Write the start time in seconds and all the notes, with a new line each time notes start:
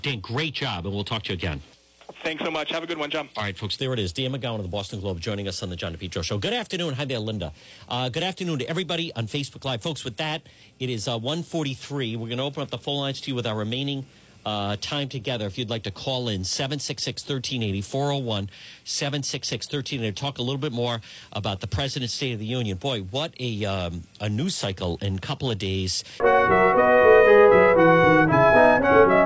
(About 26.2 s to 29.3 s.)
26.20 A#3 F#4 C#5 F#5
26.47 F#3 A#4 E5
26.72 B3 B4 D#5
27.02 A3
27.23 G#3 G#4
27.50 F#3 E5
27.75 E3 F#4 F#5
28.03 D#3
28.27 C#3 E4 E5 G#5
28.52 B3 D#4
28.77 C#4 C#5 F#5
28.92 A3
29.05 F#3 D#5 E5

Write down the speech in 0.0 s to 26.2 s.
Dan, great job, and we'll talk to you again. Thanks so much. Have a good one, John. All right, folks, there it is. Dan McGowan of the Boston Globe joining us on the John DePetro Show. Good afternoon. Hi there, Linda. Uh, good afternoon to everybody on Facebook Live. Folks, with that, it is uh, 143. We're going to open up the phone lines to you with our remaining uh, time together. If you'd like to call in, 766-1380, 401 766-1380. Talk a little bit more about the President's State of the Union. Boy, what a, um, a news cycle in a couple of days.